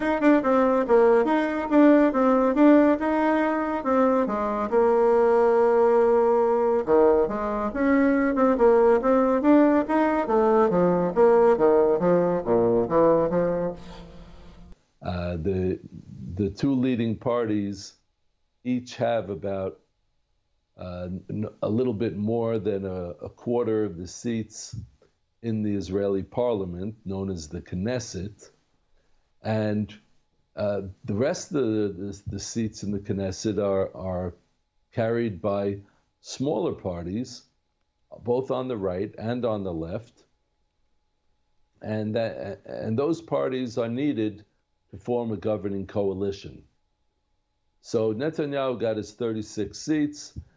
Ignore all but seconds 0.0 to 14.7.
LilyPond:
\new Staff \with { instrumentName = "bassoon" } { \time 4/4 \tempo 4 = 140 dis'8 d'8 c'4 ais4 dis'4 | d'4 c'4 d'4 dis'4~ | dis'4 c'4 gis4 ais4~ | ais1 |
dis4 gis4 cis'4. c'8 | ais4 c'4 d'4 dis'4 | a4 f4 ais4 dis4 | f4 ais,4 e4 f4 | }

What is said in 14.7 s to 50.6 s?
Uh, the the two leading parties each have about uh, a little bit more than a, a, quarter of the seats in the Israeli parliament, known as the Knesset, and uh, the rest of the, the, the, seats in the Knesset are, are carried by smaller parties, both on the right and on the left, and that, and those parties are needed to form a governing coalition. So Netanyahu got his 36 seats.